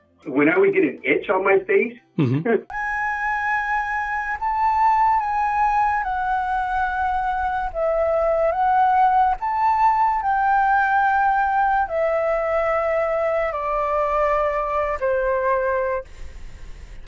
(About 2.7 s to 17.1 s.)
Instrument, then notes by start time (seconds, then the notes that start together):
flute
2.70 G#5
4.39 A5
5.20 G#5
6.03 F#5
7.72 E5
8.51 F#5
9.40 A5
10.22 G5
11.88 E5
13.52 D5
15.00 C5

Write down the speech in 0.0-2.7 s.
when I would get an itch on my face, hmm